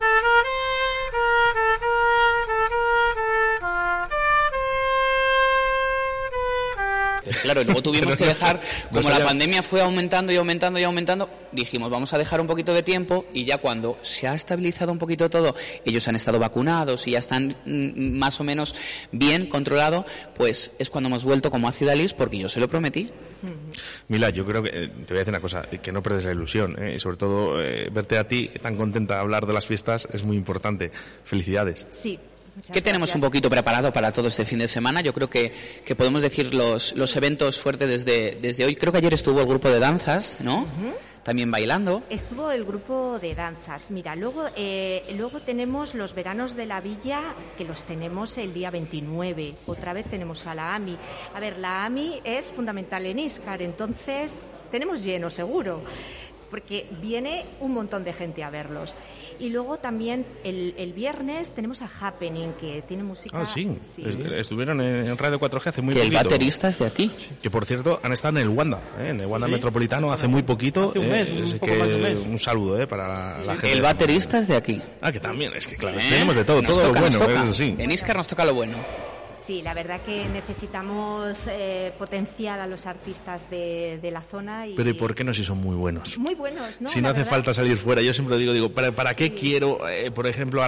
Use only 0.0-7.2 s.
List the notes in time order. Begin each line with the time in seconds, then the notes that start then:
0.00 A4
0.21 A#4
0.43 C5
1.12 A#4
1.54 A4
1.81 A#4
2.47 A4
2.70 A#4
3.15 A4
3.60 F4
4.10 D5
4.51 C5
6.31 B4
6.76 G4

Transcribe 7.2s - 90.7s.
Pero claro, luego tuvimos que dejar, no como la pandemia fue aumentando y aumentando y aumentando, dijimos, vamos a dejar un poquito de tiempo y ya cuando se ha estabilizado un poquito todo, ellos han estado vacunados y ya están mm, más o menos bien controlado, pues es cuando hemos vuelto como Acidalis porque yo se lo prometí. Mila, yo creo que eh, te voy a decir una cosa, que no perdes la ilusión, ¿eh? y sobre todo eh, verte a ti tan contenta de hablar de las fiestas es muy importante. Felicidades. Sí. muchas ¿Qué tenemos un poquito preparado para todo este fin de semana? Yo creo que, que podemos decir los, los eventos fuertes desde, desde hoy. Creo que ayer estuvo el grupo de danzas, ¿no? También bailando. Estuvo el grupo de danzas. Mira, luego, eh, luego tenemos los veranos de la villa, que los tenemos el día 29. Otra vez tenemos a la AMI. A ver, la AMI es fundamental en Iscar, entonces tenemos lleno seguro, porque viene un montón de gente a verlos. Y luego también el, el viernes tenemos a Happening, que tiene música. Ah, sí. Est- Estuvieron en en Radio 4G hace muy Que el poquito. baterista es de aquí. Que por cierto han estado en el Wanda, ¿eh? en el Wanda Sí. Metropolitano hace muy poquito. Hace un ¿eh? mes, un Así poco que más de un mes. un saludo ¿eh? para la, la gente. El baterista es de aquí. Ah, que también, es que claro, ¿Eh? tenemos de todo, Nos todo toca, lo nos bueno, eso sí. En Iscar nos toca lo bueno. Sí, la verdad que necesitamos eh, potenciar a los artistas de, de la zona y Pero ¿y por qué no si son muy buenos? muy buenos, ¿no? si no La hace verdad. falta salir fuera, yo siempre digo, digo, ¿para, para qué quiero, eh, por ejemplo, a